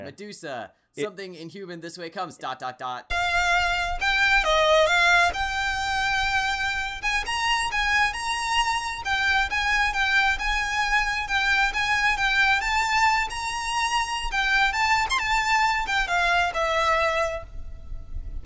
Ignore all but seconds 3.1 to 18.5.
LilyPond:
\new Staff \with { instrumentName = "violin" } { \time 4/4 \tempo 4 = 134 f''2 g''4 dis''4 | f''4 g''2.~ | g''8. gis''8 ais''4 gis''4 ais''8.~ | ais''4~ ais''16 g''4 gis''4 g''8.~ |
g''16 gis''2 g''4 gis''8.~ | gis''16 g''4 a''4. ais''4~ ais''16~ | ais''4 g''4 a''8. c'''16 a''4~ | a''8 g''8 f''4 e''2 | }